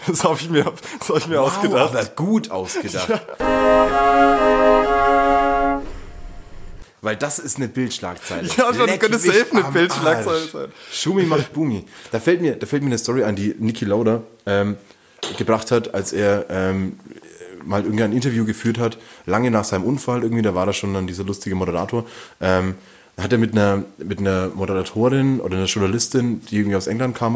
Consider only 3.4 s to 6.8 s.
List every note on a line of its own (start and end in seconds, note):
3.40 3.88 C4
3.40 3.89 D#4
3.40 5.82 G#4
3.40 3.88 D#5
3.89 4.37 C#4
3.89 4.36 C#4
3.89 4.36 F5
4.36 4.84 C4
4.36 4.86 D#4
4.36 4.84 D#5
4.84 5.80 C#4
4.84 5.82 C#4
4.84 5.80 F5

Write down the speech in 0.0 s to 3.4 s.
Das habe ich mir, das hab ich mir ausgedacht. aber gut ausgedacht.